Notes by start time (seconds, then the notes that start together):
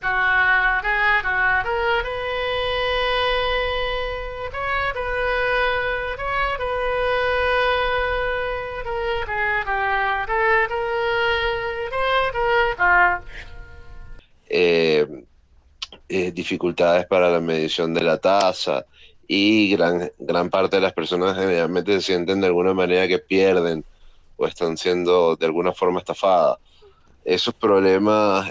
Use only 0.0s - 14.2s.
0.02 F#4
0.83 G#4
1.23 F#4
1.64 A#4
2.03 B4
4.52 C#5
4.94 B4
6.17 C#5
6.59 B4
8.84 A#4
9.27 G#4
9.65 G4
10.27 A4
10.69 A#4
11.91 C5
12.33 A#4
12.78 F4